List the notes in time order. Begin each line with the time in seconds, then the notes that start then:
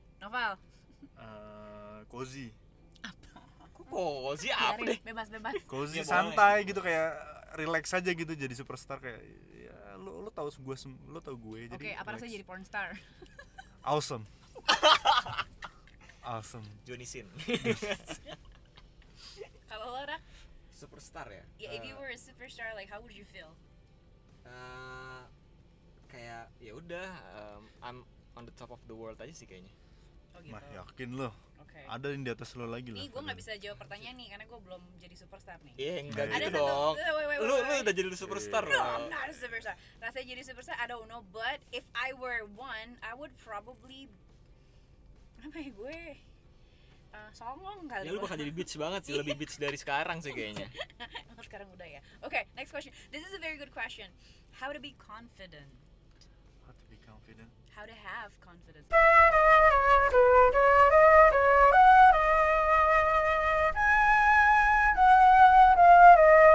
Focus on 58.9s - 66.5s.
58.92 E5
59.31 D#5
59.70 C#5
60.12 B4
60.52 C#5
60.90 D#5
61.31 C#5
61.72 F#5
62.12 D#5
63.74 G#5
64.94 F#5
65.75 F5
66.16 D#5